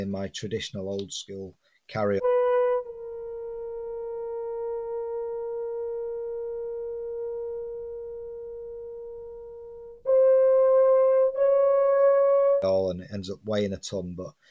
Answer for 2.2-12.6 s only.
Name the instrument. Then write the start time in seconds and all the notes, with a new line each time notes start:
horn
2.20 B4
2.85 A#4
10.05 C5
11.35 C#5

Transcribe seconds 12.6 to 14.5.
all and it ends up weighing a ton. But